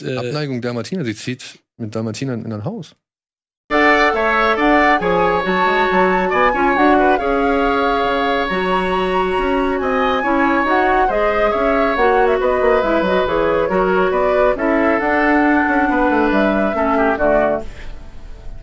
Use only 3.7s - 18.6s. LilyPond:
<<
  \new Staff \with { instrumentName = "flute" } { \time 4/4 \tempo 4 = 138 fis''4 e''4 fis''4 gis''4 | a''2 gis''4 fis''4 | f''2. ais''4~ | ais''2 gis''2 |
fis''4 dis''4 e''4 fis''8. e''16 | dis''4 e''8 dis''8 cis''2 | d''4 e''4 fis''2~ | fis''4 e''2 d''4 | }
  \new Staff \with { instrumentName = "oboe" } { \time 4/4 d''4 cis''4 d''4 cis''4~ | cis''2 d''8 cis''4 b'8 | cis''1~ | cis''2 dis''4 cis''4~ |
cis''4 c''4 cis''2 | b'2. ais'4 | b'4 a'2. | b'2 a'8 g'8 fis'4 | }
  \new Staff \with { instrumentName = "clarinet" } { \time 4/4 a'2. gis'4 | fis'2~ fis'8 f'8 fis'4 | gis'2. fis'4~ | fis'2. e'4 |
fis'4 gis'2 fis'4~ | fis'4 e'8 fis'8 gis'4 fis'4~ | fis'4 e'4 d'2~ | d'2 cis'4 a4 | }
  \new Staff \with { instrumentName = "bassoon" } { \time 4/4 d'4 a4 d'4 f4 | fis8 gis8 fis4 b8 cis'8 d'4 | cis'2 cis4 fis4~ | fis4 cis'4 c'4 cis'4 |
dis'4 gis4 cis'4 ais4 | b8 ais8 gis8 fis8 e4 fis4 | b4 cis'4 d'4. cis'8 | b8 a8 g4 a4 d4 | }
>>